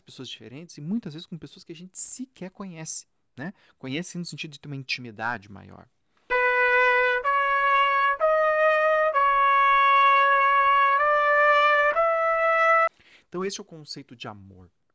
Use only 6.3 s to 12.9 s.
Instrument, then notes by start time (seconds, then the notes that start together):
trumpet
6.30 B4
7.23 C#5
8.20 D#5
9.13 C#5
10.98 D5
11.95 E5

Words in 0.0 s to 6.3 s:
pessoas diferentes e muitas vezes com pessoas que a gente sequer conhece, né? Conhece no sentido de ter uma intimidade maior.